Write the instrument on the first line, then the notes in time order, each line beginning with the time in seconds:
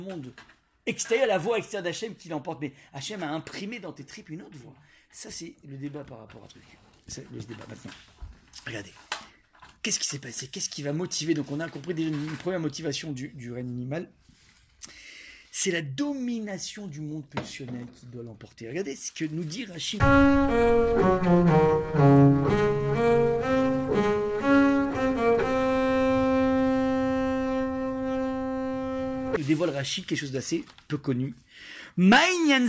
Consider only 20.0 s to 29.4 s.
double bass
20.00 C#4
20.48 A#3
21.00 F#3
21.25 F3
21.49 D#3
21.97 C#3
22.48 G#3
22.94 A#3
23.41 C4
23.94 G#3
24.41 C#4
24.95 C4
25.15 A#3
25.41 C4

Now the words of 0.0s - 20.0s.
monde extérieur, la voix extérieure d'Hachem qui l'emporte? Mais Hachem a imprimé dans tes tripes une autre voix. Ça, c'est le débat par rapport à truc. C'est le débat maintenant. Regardez. Qu'est-ce qui s'est passé? Qu'est-ce qui va motiver? Donc, on a compris déjà une première motivation du, du règne animal. C'est la domination du monde pulsionnel qui doit l'emporter. Regardez ce que nous dit Rachid,